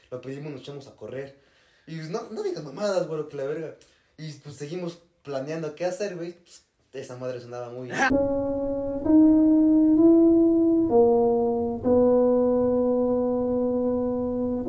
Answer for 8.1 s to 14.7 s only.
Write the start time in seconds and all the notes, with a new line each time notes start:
8.10 C#4
9.05 D#4
9.96 E4
10.89 A#3
11.84 B3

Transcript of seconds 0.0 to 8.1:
Lo pedimos, nos echamos a correr. Y pues, no, no digas mamadas, güey, que la verga. Y pues seguimos planeando qué hacer, güey. Pues, esa madre sonaba muy...